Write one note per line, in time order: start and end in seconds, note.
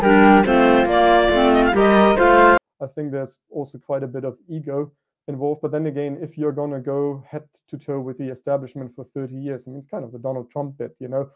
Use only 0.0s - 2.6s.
0.00 0.43 G3
0.00 0.43 D4
0.00 0.44 G4
0.00 0.44 A#4
0.43 0.85 A3
0.43 0.86 C4
0.43 1.75 F4
0.43 0.87 C5
0.85 1.28 A#3
0.85 1.32 A#3
0.85 1.53 D5
1.29 1.72 A3
1.29 1.72 C4
1.53 1.64 D#5
1.64 1.75 F5
1.72 2.16 G3
1.72 2.15 G4
1.72 2.16 A#4
1.72 2.18 D#5
2.15 2.58 A3
2.15 2.58 F4
2.15 2.58 C5
2.15 2.58 F5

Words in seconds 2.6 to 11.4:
I think there's also quite a bit of ego involved. But then again, if you're going to go head to toe with the establishment for 30 years, I mean, it's kind of the Donald Trump bit, you know.